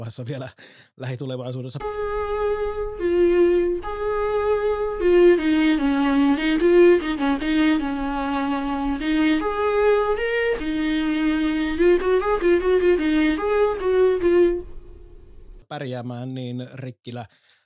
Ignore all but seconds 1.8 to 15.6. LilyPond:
\new Staff \with { instrumentName = "viola" } { \time 4/4 \tempo 4 = 150 gis'2. f'4~ | f'4 gis'2. | f'4 dis'4 cis'4. dis'8 | f'4 dis'8 cis'8 dis'4 cis'4~ |
cis'2 dis'4 gis'4~ | gis'4 ais'4 dis'2~ | dis'4 f'8 fis'8 gis'8 f'8 fis'8 f'8 | dis'4 gis'4 fis'4 f'4 | }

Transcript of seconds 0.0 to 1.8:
vaiheessa vielä lähitulevaisuudessa